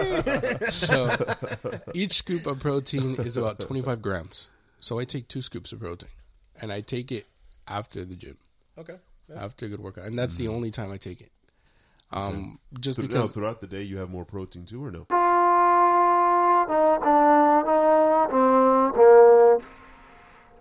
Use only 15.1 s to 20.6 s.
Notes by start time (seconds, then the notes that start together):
15.10 F4
16.68 D#4
17.04 D4
17.65 D#4
18.30 C4
18.96 A#3